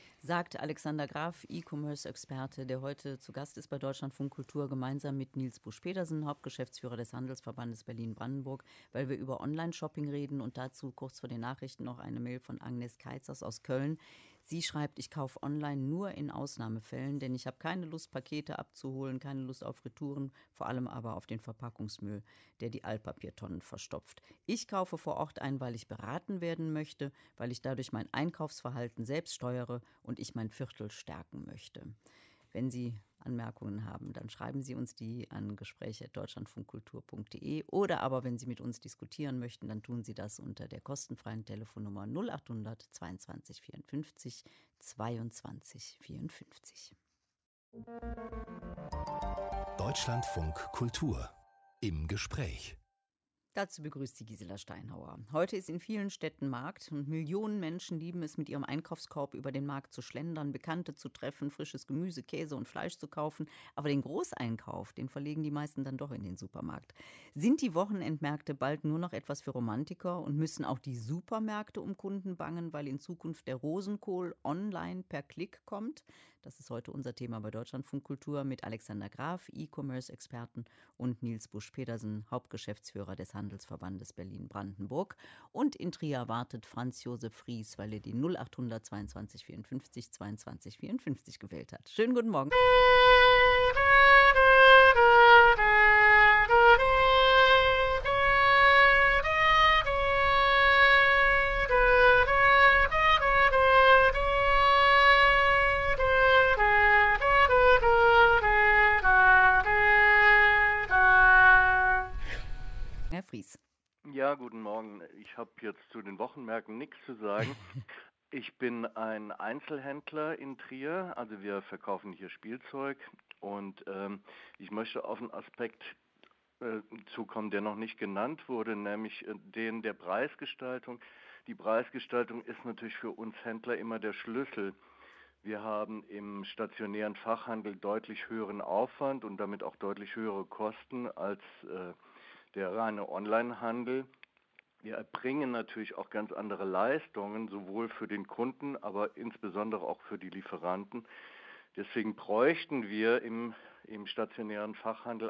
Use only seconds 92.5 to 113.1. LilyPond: \new Staff \with { instrumentName = "oboe" } { \time 4/4 \tempo 4 = 98 b'2 cis''4 c''4 | ais'4 gis'4. ais'8 c''4~ | c''4 cis''2 dis''4 | cis''2. b'4 |
cis''4 dis''8 cis''8 c''4 cis''4~ | cis''2 c''4 gis'4 | cis''8 b'8 ais'4 gis'4 fis'4 | gis'2 fis'2 | }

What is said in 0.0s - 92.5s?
Sagt Alexander Graf, E-Commerce-Experte, der heute zu Gast ist bei Deutschlandfunk Kultur, gemeinsam mit Nils Busch-Petersen, Hauptgeschäftsführer des Handelsverbandes Berlin-Brandenburg, weil wir über Online-Shopping reden und dazu kurz vor den Nachrichten noch eine Mail von Agnes Keizers aus Köln. Sie schreibt, ich kaufe online nur in Ausnahmefällen, denn ich habe keine Lust, Pakete abzuholen, keine Lust auf Retouren, vor allem aber auf den Verpackungsmüll, der die Altpapiertonnen verstopft. Ich kaufe vor Ort ein, weil ich beraten werden möchte, weil ich dadurch mein Einkaufsverhalten selbst steuere und ich mein Viertel stärken möchte. Wenn Sie Anmerkungen haben, dann schreiben Sie uns die an gespräche.deutschlandfunkkultur.de oder aber wenn Sie mit uns diskutieren möchten, dann tun Sie das unter der kostenfreien Telefonnummer 0800 22 54 22 54. Deutschlandfunk Kultur im Gespräch Dazu begrüßt sie Gisela Steinhauer. Heute ist in vielen Städten Markt und Millionen Menschen lieben es, mit ihrem Einkaufskorb über den Markt zu schlendern, Bekannte zu treffen, frisches Gemüse, Käse und Fleisch zu kaufen. Aber den Großeinkauf, den verlegen die meisten dann doch in den Supermarkt. Sind die Wochenendmärkte bald nur noch etwas für Romantiker und müssen auch die Supermärkte um Kunden bangen, weil in Zukunft der Rosenkohl online per Klick kommt? Das ist heute unser Thema bei Deutschlandfunk Kultur mit Alexander Graf, E-Commerce-Experten und Nils Busch-Petersen, Hauptgeschäftsführer des Handels Handelsverbandes Berlin-Brandenburg. Und in Trier wartet Franz Josef Fries, weil er die 0800 22 54 22 54 gewählt hat. Schönen guten Morgen,